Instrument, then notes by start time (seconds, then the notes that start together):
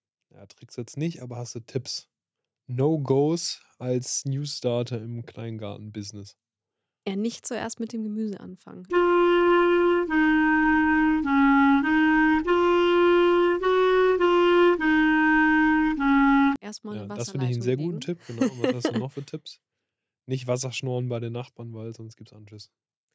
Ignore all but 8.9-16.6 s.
clarinet
8.90 F4
10.07 D#4
11.23 C#4
11.81 D#4
12.45 F4
13.60 F#4
14.18 F4
14.77 D#4
15.96 C#4